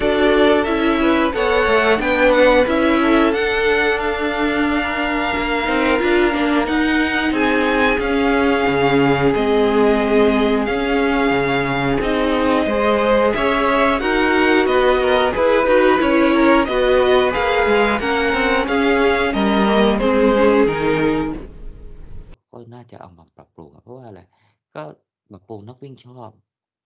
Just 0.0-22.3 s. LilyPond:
<<
  \new Staff \with { instrumentName = "violin" } { \time 4/4 \tempo 4 = 90 d''4 e''4 fis''4 g''8 fis''8 | e''4 fis''4 f''2~ | f''2 fis''4 gis''4 | f''2 dis''2 |
f''2 dis''2 | e''4 fis''4 dis''4 b'4 | cis''4 dis''4 f''4 fis''4 | f''4 dis''4 c''4 ais'4 | }
  \new Staff \with { instrumentName = "violin" } { \time 4/4 a'4. b'8 cis''4 b'4~ | b'8 a'2~ a'8. ais'8.~ | ais'2. gis'4~ | gis'1~ |
gis'2. c''4 | cis''4 ais'4 b'8 ais'8 b'4~ | b'8 ais'8 b'2 ais'4 | gis'4 ais'4 gis'2 | }
  \new Staff \with { instrumentName = "viola" } { \time 4/4 fis'4 e'4 a'4 d'4 | e'4 d'2.~ | d'8 dis'8 f'8 d'8 dis'2 | cis'2 c'2 |
cis'2 dis'4 gis'4~ | gis'4 fis'2 gis'8 fis'8 | e'4 fis'4 gis'4 cis'4~ | cis'4. ais8 c'8 cis'8 dis'4 | }
  \new Staff \with { instrumentName = "cello" } { \time 4/4 d'4 cis'4 b8 a8 b4 | cis'4 d'2. | ais8 c'8 d'8 ais8 dis'4 c'4 | cis'4 cis4 gis2 |
cis'4 cis4 c'4 gis4 | cis'4 dis'4 b4 e'8 dis'8 | cis'4 b4 ais8 gis8 ais8 c'8 | cis'4 g4 gis4 dis4 | }
>>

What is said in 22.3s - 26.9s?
ก็น่าจะเอามาปรับปรุงอะเพราะว่าอะไรก็ปรับปรุงนักวิ่งชอบ